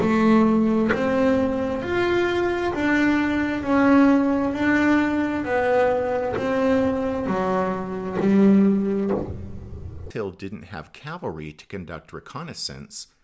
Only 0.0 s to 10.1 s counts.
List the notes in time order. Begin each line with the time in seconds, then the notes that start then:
0.00 A3
0.92 C4
1.82 F4
2.73 D4
3.63 C#4
4.53 D4
5.45 B3
6.36 C4
7.26 F#3
8.19 G3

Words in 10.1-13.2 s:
Hill didn't have cavalry to conduct reconnaissance,